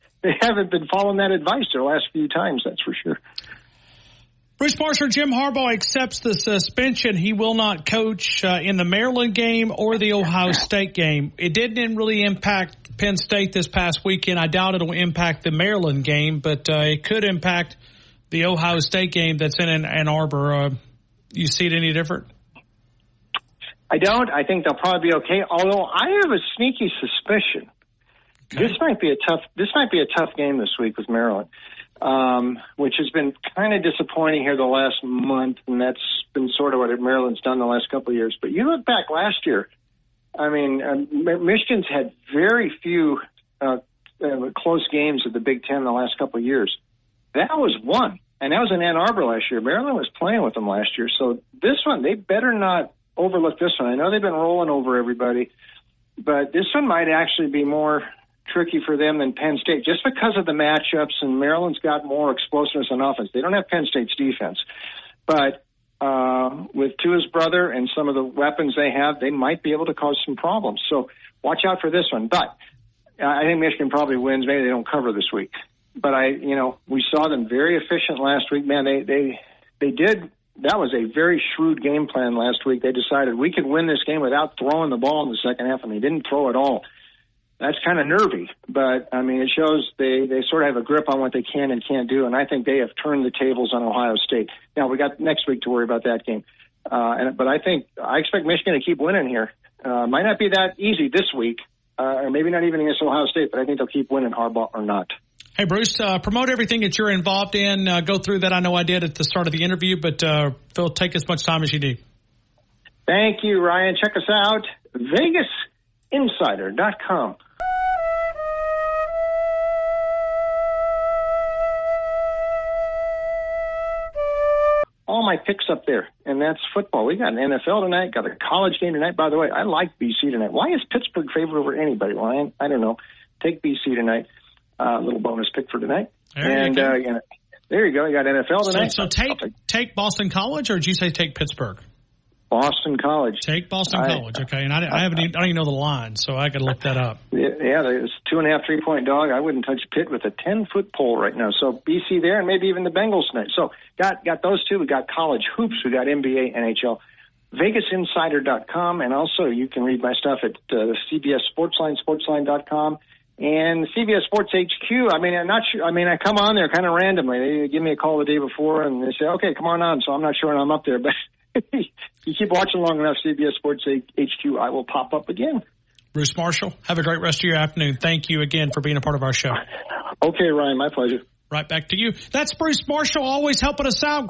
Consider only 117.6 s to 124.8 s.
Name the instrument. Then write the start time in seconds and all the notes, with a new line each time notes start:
flute
117.60 F#5
117.96 E5
118.34 D#5
119.06 E5
124.15 D5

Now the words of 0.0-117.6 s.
they haven't been following that advice the last few times. That's for sure. Bruce Parser, Jim Harbaugh accepts the suspension. He will not coach uh, in the Maryland game or the Ohio State game. It didn't really impact Penn State this past weekend. I doubt it'll impact the Maryland game, but uh, it could impact the Ohio State game that's in Ann Arbor. Uh, you see it any different? I don't. I think they'll probably be okay. Although I have a sneaky suspicion okay. this might be a tough. This might be a tough game this week with Maryland um, which has been kind of disappointing here the last month, and that's been sort of what Maryland's done the last couple of years. But you look back last year, I mean, uh, Michigan's had very few uh, uh, close games of the Big Ten the last couple of years. That was one, and that was in Ann Arbor last year. Maryland was playing with them last year, so this one they better not overlook this one. I know they've been rolling over everybody, but this one might actually be more tricky for them than Penn State just because of the matchups. And Maryland's got more explosiveness on offense. They don't have Penn State's defense, but uh, with Tua's brother and some of the weapons they have, they might be able to cause some problems. So watch out for this one. But I think Michigan probably wins. Maybe they don't cover this week. But I, you know, we saw them very efficient last week. Man, they they they did. That was a very shrewd game plan last week. They decided we could win this game without throwing the ball in the second half, and they didn't throw at all that's kind of nervy. But I mean, it shows they they sort of have a grip on what they can and can't do, and I think they have turned the tables on Ohio State. Now we got next week to worry about that game, uh, and but I think I expect Michigan to keep winning here. Uh, might not be that easy this week, uh, or maybe not even against Ohio State, but I think they'll keep winning Harbaugh or not. Hey, Bruce, uh, promote everything that you're involved in. Uh, go through that. I know I did at the start of the interview, but uh, Phil, take as much time as you need. Thank you, Ryan. Check us out, VegasInsider.com.